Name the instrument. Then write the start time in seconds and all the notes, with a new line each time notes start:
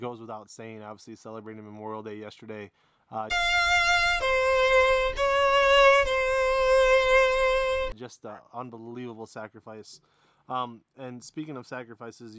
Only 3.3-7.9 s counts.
violin
3.30 F5
4.21 C5
5.16 C#5
6.05 C5